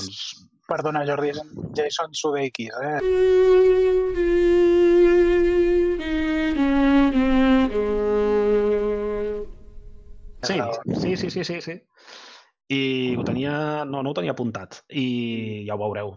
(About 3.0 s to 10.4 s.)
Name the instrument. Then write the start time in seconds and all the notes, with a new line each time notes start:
viola
3.00 F#4
4.14 F4
5.98 D#4
6.55 C#4
7.12 C4
7.70 G#3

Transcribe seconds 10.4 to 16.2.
Sí, sí, sí, sí, sí, sí. I ho tenia... No, no ho tenia apuntat. I ja ho veureu.